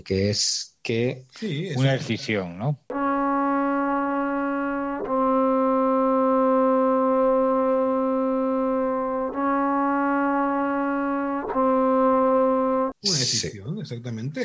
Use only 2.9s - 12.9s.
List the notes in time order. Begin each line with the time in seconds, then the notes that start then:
2.90 C#4
5.06 C4
9.33 C#4
11.53 C4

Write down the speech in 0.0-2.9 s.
que es que... una decisión, ¿no?